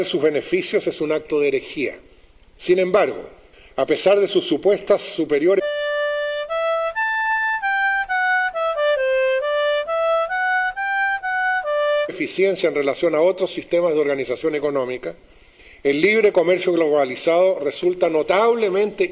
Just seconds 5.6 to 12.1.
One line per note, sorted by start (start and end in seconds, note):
5.60 6.48 D5
6.48 6.93 E5
6.94 7.61 A5
7.61 8.05 G5
8.07 8.52 F#5
8.53 8.75 E5
8.75 8.96 D5
8.96 9.41 C5
9.41 9.85 D5
9.86 10.28 E5
10.28 10.73 F#5
10.75 11.19 G5
11.21 11.63 F#5
11.63 12.08 D5